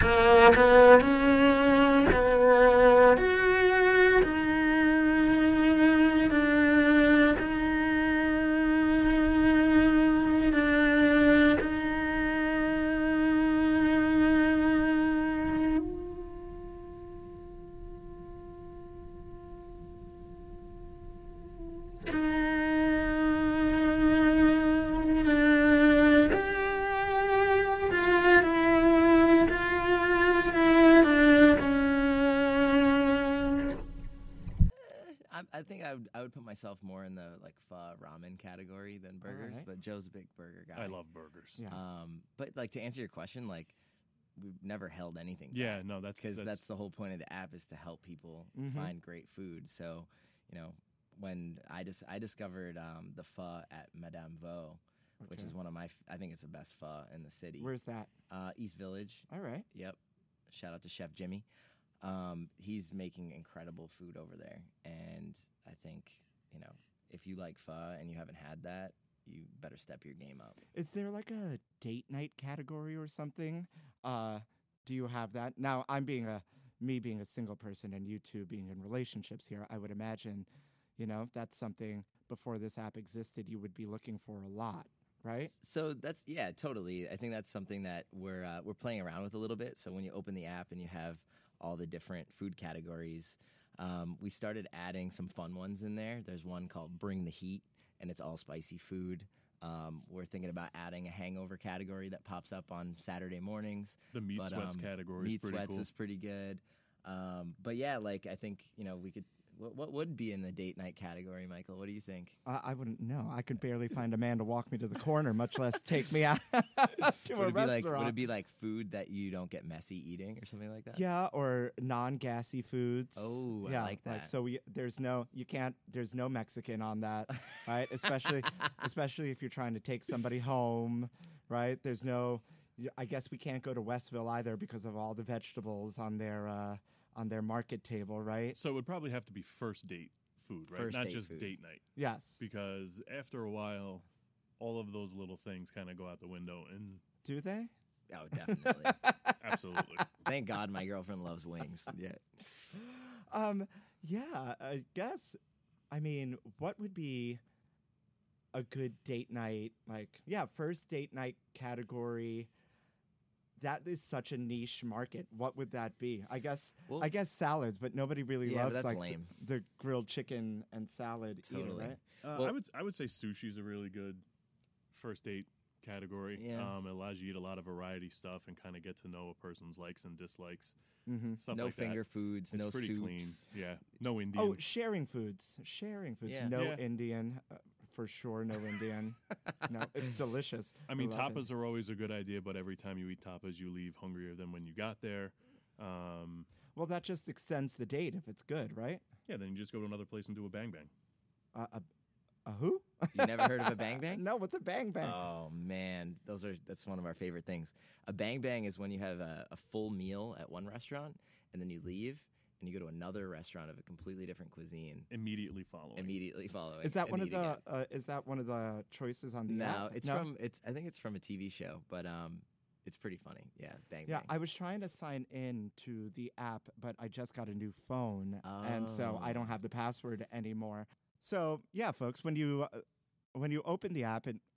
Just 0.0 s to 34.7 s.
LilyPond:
\new Staff \with { instrumentName = "cello" } { \time 4/4 \tempo 4 = 57 ais8 b8 cis'4 b4 fis'4 | dis'2 d'4 dis'4~ | dis'2 d'4 dis'4~ | dis'2. f'4~ |
f'1~ | f'4 dis'2. | d'4 g'4. f'8 e'4 | f'4 e'8 d'8 cis'2 | }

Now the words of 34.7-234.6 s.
I, I think I would, I would put myself more in the like pho ramen category than burgers, right. but Joe's a big burger guy. I love burgers. Yeah. Um, but like to answer your question, like we've never held anything. Yeah, no, that's because that's, that's the whole point of the app is to help people Mm-hmm. find great food. So, you know, when I just I discovered um, the pho at Madame Vo, which is one of my. f- I think it's the best pho in the city. Where's that? uh, East Village? All right. Yep. Shout out to Chef Jimmy. Um, he's making incredible food over there, and I think you know if you like pho and you haven't had that, you better step your game up. Is there like a date night category or something? Uh, do you have that? Now, I'm being a me being a single person and you two being in relationships here. I would imagine, you know, that's something before this app existed you would be looking for a lot, right? So that's yeah, totally. I think that's something that we're uh, we're playing around with a little bit. So when you open the app and you have all the different food categories, um, we started adding some fun ones in there. There's one called Bring the Heat, and it's all spicy food. Um, we're thinking about adding a hangover category that pops up on Saturday mornings. The meat But, sweats um, category Meat pretty sweats cool. is pretty good. Um, but yeah, like I think you know we could. What, what would be in the date night category, Michael? What do you think? I, I wouldn't know. I could barely find a man to walk me to the corner, much less take me out to a Would it be like restaurant. would it be like food that you don't get messy eating or something like that? Yeah, or non-gassy foods. Oh, I yeah, like that. so we there's no you can't there's no Mexican on that, right? especially especially if you're trying to take somebody home, right? There's no. I guess we can't go to Westville either because of all the vegetables on their uh, on their market table, right? So it would probably have to be first date food, right? First Not date just food. date night. Yes. Because after a while, all of those little things kind of go out the window. And Do they? Oh, definitely. absolutely. Thank God my girlfriend loves wings. Yeah. Um, yeah, I guess. I mean, what would be a good date night? Like, yeah, first date night category. That is such a niche market. What would that be? I guess. Well- I guess salads, but nobody really Yeah, loves like the- lame. The, grilled chicken and salad eater, Totally. right? Uh, Well- I would I would say sushi's a really good first date category. Yeah. Um, it allows you to eat a lot of variety stuff and kind of get to know a person's likes and dislikes. Mm-hmm. Stuff No like that. finger foods, It's no pretty soups. clean. Yeah. No Indian. Oh, sharing foods. Sharing foods. Yeah. No Yeah. Indian, uh, for sure. No Indian. no, it's delicious. I mean, love it. tapas are always a good idea, but every time you eat tapas, you leave hungrier than when you got there. Um, Well, that just extends the date if it's good, right? yeah, then you just go to another place and do a bang bang. Uh, a, a who? You never heard of a bang bang? no, what's a bang bang? Oh man, those are that's one of our favorite things. A bang bang is when you have a, a full meal at one restaurant and then you leave and you go to another restaurant of a completely different cuisine Immediately following. immediately following. Is that one of the? Uh, is that one of the choices on the No, app? it's from it's. I think it's from a TV show, but um, it's pretty funny. Yeah, bang Yeah, bang. I was trying to sign in to the app, but I just got a new phone, and so I don't Oh. have the password anymore. So yeah, folks, when you uh, when you open the app, it